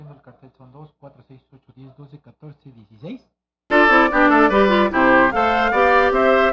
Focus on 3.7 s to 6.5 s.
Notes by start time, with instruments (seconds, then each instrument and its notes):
3.70 bassoon D4, clarinet F4, oboe A4, flute D5
3.88 bassoon C4, clarinet E4
4.11 bassoon B3, clarinet D4, oboe G4
4.29 bassoon A3, oboe A4
4.49 bassoon G3, clarinet G4, oboe B4
4.68 clarinet F4
4.90 bassoon C3, clarinet E4, oboe G4
4.96 flute C5
5.31 bassoon A3, clarinet A4, oboe C5, flute F5
5.71 bassoon B3, clarinet G4, oboe D5
6.11 bassoon C4, oboe C5, flute E5